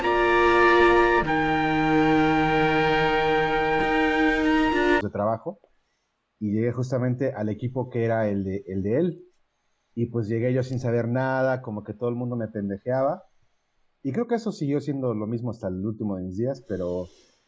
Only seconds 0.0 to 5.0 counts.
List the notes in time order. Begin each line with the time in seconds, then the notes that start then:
0.00 A#3 F4 D5 A#5
1.22 D#3 D#4 A#4 G5
3.81 D#4
4.44 A#5
4.71 D4 F4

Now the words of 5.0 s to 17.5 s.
de trabajo, y llegué justamente al equipo que era el de, él. Y pues llegué yo sin saber nada, como que todo el mundo me pendejeaba. Y creo que eso siguió siendo lo mismo hasta el último de mis días, pero,